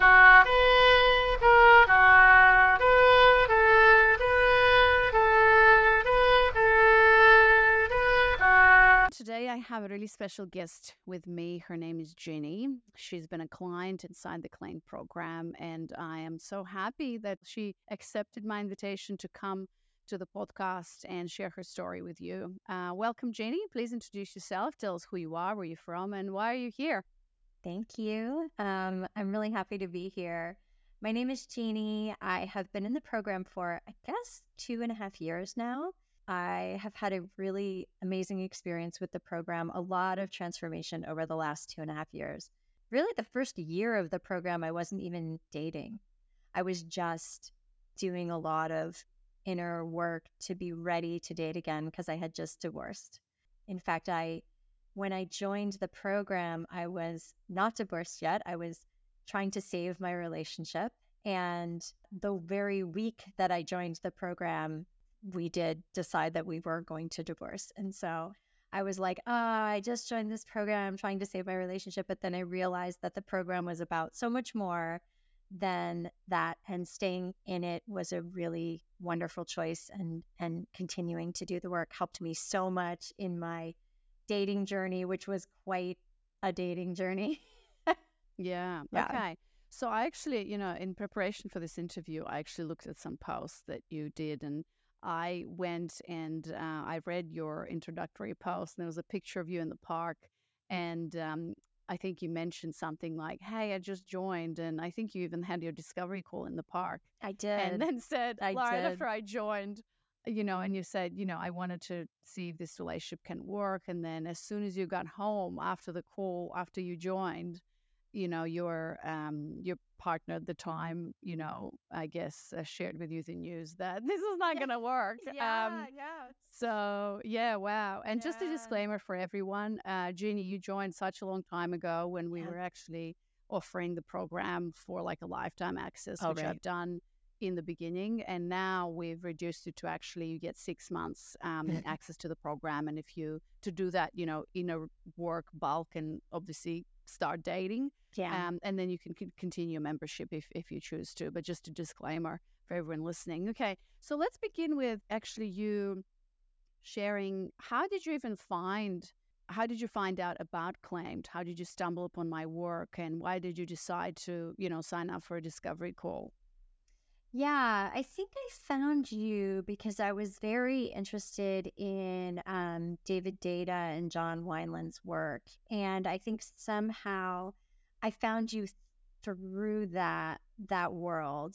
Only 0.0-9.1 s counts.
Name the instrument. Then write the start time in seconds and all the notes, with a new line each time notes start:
oboe
0.00 F#4
0.45 B4
1.41 A#4
1.87 F#4
2.79 B4
3.48 A4
4.19 B4
5.12 A4
6.04 B4
6.54 A4
7.90 B4
8.39 F#4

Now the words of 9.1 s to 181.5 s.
Today I have a really special guest with me. Her name is Jeannie. She's been a client inside the Claim program, and I am so happy that she accepted my invitation to come to the podcast and share her story with you. Uh, welcome, Jeannie. Please introduce yourself. Tell us who you are, where you're from, and why are you here. Thank you. Um, I'm really happy to be here. My name is Jeannie. I have been in the program for, I guess, two and a half years now. I have had a really amazing experience with the program, a lot of transformation over the last two and a half years. Really, the first year of the program, I wasn't even dating. I was just doing a lot of inner work to be ready to date again because I had just divorced. In fact, I when I joined the program, I was not divorced yet. I was trying to save my relationship. And the very week that I joined the program, we did decide that we were going to divorce. And so I was like, oh, I just joined this program trying to save my relationship. But then I realized that the program was about so much more than that. And staying in it was a really wonderful choice. And, and continuing to do the work helped me so much in my dating journey, which was quite a dating journey. yeah. yeah. Okay. So I actually, you know, in preparation for this interview, I actually looked at some posts that you did and I went and uh, I read your introductory post, and there was a picture of you in the park. And um, I think you mentioned something like, Hey, I just joined. And I think you even had your discovery call in the park. I did. And then said, I right did. after I joined, you know, and you said, you know, I wanted to see if this relationship can work. And then as soon as you got home after the call, after you joined, you know your um your partner at the time you know i guess uh, shared with you the news that this is not going to work yeah um, yeah so yeah wow and yeah. just a disclaimer for everyone uh jeannie you joined such a long time ago when we yeah. were actually offering the program for like a lifetime access oh, which right. i've done in the beginning and now we've reduced it to actually you get six months um, access to the program and if you to do that you know in a work bulk and obviously start dating. Yeah. Um, and then you can continue membership if, if you choose to. But just a disclaimer for everyone listening. Okay. So let's begin with actually you sharing how did you even find how did you find out about claimed how did you stumble upon my work and why did you decide to you know sign up for a discovery call yeah, I think I found you because I was very interested in um, David Deida and John Wineland's work. And I think somehow I found you through that that world.